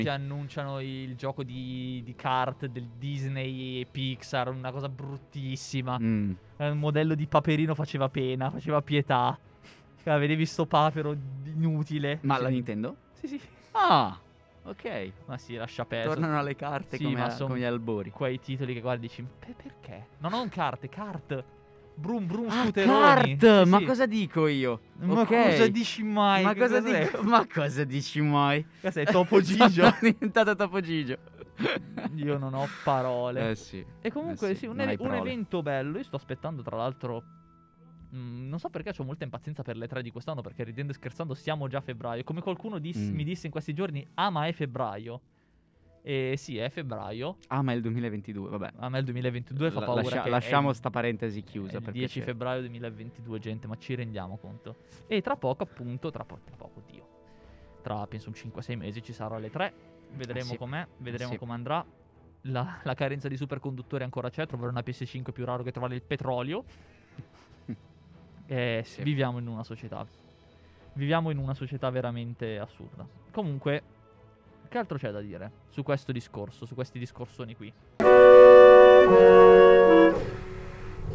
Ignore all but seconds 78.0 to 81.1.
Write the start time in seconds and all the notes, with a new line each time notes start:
78.00 B3 F#4 D5
79.07 F#3 A#3 C#5
79.85 E4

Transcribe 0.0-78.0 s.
Ti annunciano il gioco di, di kart del Disney e Pixar, una cosa bruttissima. Mm. Eh, Un modello di paperino faceva pena, faceva pietà. Cioè, vedevi sto papero inutile. Ma Sì. la Nintendo? Sì, sì. Ah, ok. Ma sì, lascia perdere. Tornano alle carte Sì, come, a- come gli albori. Quei titoli che guardi e dici, "Per- perché? No, non carte, kart. Brum brum Ah, scooteroni. kart! Sì, Ma sì. cosa dico io? Ma Ok. cosa dici mai? Ma cosa, cos'è? dico? Ma cosa dici mai? Cos'è, Topo Gigio? Sono diventato Topo Gigio. Io non ho parole. Eh sì. E comunque Eh sì, un, non hai un evento bello. Io sto aspettando, tra l'altro. mm, non so perché ho molta impazienza per le tre di quest'anno. Perché ridendo e scherzando, siamo già a febbraio. Come qualcuno dis- Mm. mi disse in questi giorni, ah, ma è febbraio. E sì, è febbraio. Ah, ma è il 2022, vabbè. A me il 2022 fa paura. lascia- è lasciamo sta parentesi è chiusa. il per 10 piacere. febbraio 2022, gente, ma ci rendiamo conto. E tra poco, appunto, tra, po- tra poco, Dio. Tra penso un 5-6 mesi ci sarà le 3. Vedremo Ah, sì. com'è, vedremo sì. come andrà. La, la carenza di superconduttori ancora c'è. Trovare una PS5 è più raro che trovare il petrolio. Eh, Sì. Viviamo in una società. Viviamo in una società veramente assurda. Comunque, che altro c'è da dire su questo discorso, su questi discorsoni qui?